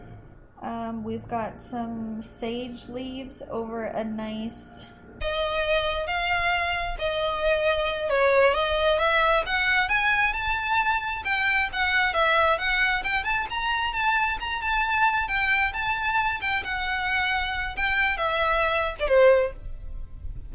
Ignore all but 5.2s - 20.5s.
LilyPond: \new Staff \with { instrumentName = "violin" } { \time 4/4 \tempo 4 = 134 dis''2 f''2 | dis''2~ dis''8 cis''4 dis''8~ | dis''8 e''4 fis''4 gis''4 a''8~ | a''4. g''4 fis''4 e''8~ |
e''8 fis''4 g''8 a''8 ais''4 a''8~ | a''8 ais''8 a''4. g''4 a''8~ | a''4 g''8 fis''2~ fis''8 | g''4 e''4.~ e''16 d''16 c''4 | }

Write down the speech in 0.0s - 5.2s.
Um, we've got some sage leaves over a nice